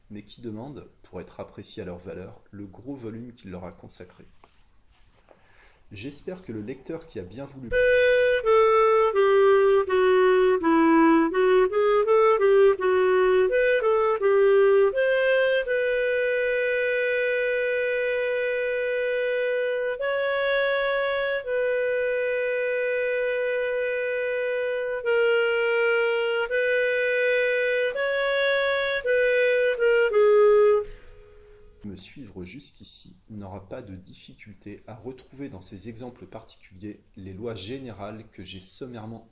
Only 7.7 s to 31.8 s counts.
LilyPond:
\new Staff \with { instrumentName = "clarinet" } { \time 4/4 \tempo 4 = 83 b'4 a'4 g'4 fis'4 | e'4 fis'8 gis'8 a'8 g'8 fis'4 | b'8 a'8 g'4 c''4 b'4~ | b'1~ |
b'4 cis''2 b'4~ | b'1 | ais'2 b'2 | cis''4. b'4 ais'8 gis'4 | }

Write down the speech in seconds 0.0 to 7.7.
mais qui demandent, pour être appréciées à leur valeur, le gros volume qu'il leur a consacré. J'espère que le lecteur qui a bien voulu